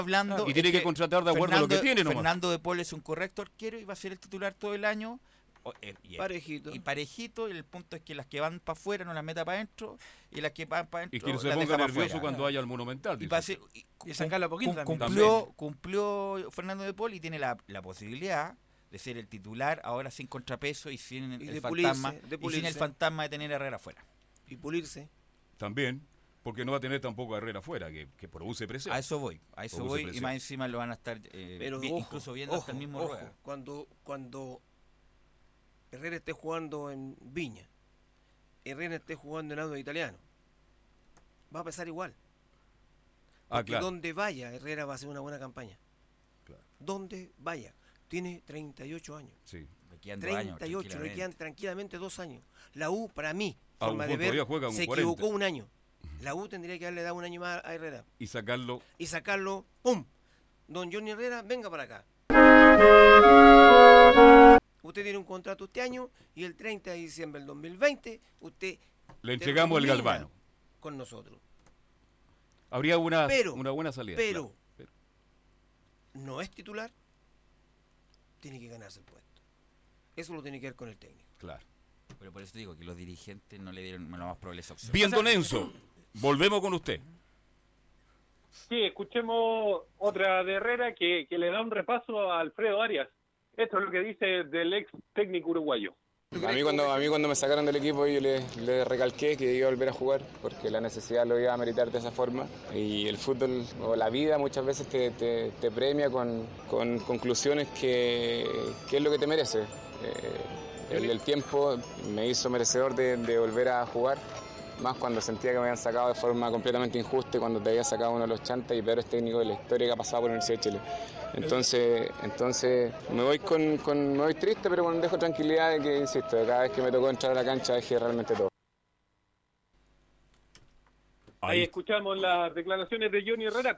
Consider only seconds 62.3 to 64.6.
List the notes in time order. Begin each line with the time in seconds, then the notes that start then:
62.30 C4 D#4 G#4 D#5
62.76 G#3 G#4 C5
63.20 C#4 C#5 F5
63.67 B3
64.13 A#3 C#4 F#5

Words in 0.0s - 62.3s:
hablando y tiene que contratar de acuerdo a lo que Fernando- tiene nomás. Fernando de Paul es un correcto arquero y va a ser el titular todo el año. Y, Parejito. y parejito, y el punto es que las que van para afuera no las meta para adentro, y las que van para adentro Y que no se ponga nervioso cuando vaya al Monumental. Y, ser- y Y cum- también. cumplió, cumplió Fernando de Paul y tiene la, la posibilidad de ser el titular ahora sin contrapeso y sin Y el fantasma pulirse, de y sin el fantasma de tener a Herrera afuera. Y pulirse. También, porque no va a tener tampoco a Herrera afuera, que, que produce presión. A eso voy, a eso Produce voy y más encima lo van a estar eh, Pero vi- ojo, incluso viendo ojo, hasta el mismo ojo, Rueda. Cuando, cuando Herrera esté jugando en Viña Herrera esté jugando en audio italiano. Va a pasar igual. Ah, Porque claro. donde vaya, Herrera va a hacer una buena campaña. Claro. Donde vaya. Tiene 38 años. Sí. Le quedan dos años, 38, le tranquilamente. quedan tranquilamente dos años. La U, para mí, forma de ver, se 40. equivocó un año. La U tendría que darle dado un año más a Herrera. Y sacarlo. Y sacarlo, ¡pum! Don Johnny Herrera, venga para acá.